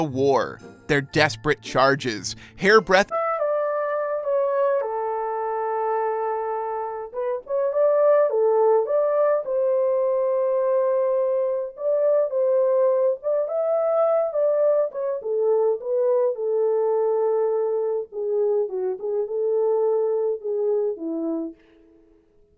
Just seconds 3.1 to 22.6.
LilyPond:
\new Staff \with { instrumentName = "horn" } { \time 4/4 \tempo 4 = 104 e''8 d''4. cis''4 a'4~ | a'2. b'8 cis''8 | d''4 a'4 d''4 c''4~ | c''2. d''4 |
c''4. d''8 e''4. d''8~ | d''8 cis''8 a'4 b'4 a'4~ | a'2 gis'4 fis'8 gis'8 | a'2 gis'4 e'4 | }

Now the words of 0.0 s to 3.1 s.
war, their desperate charges, hairbreadth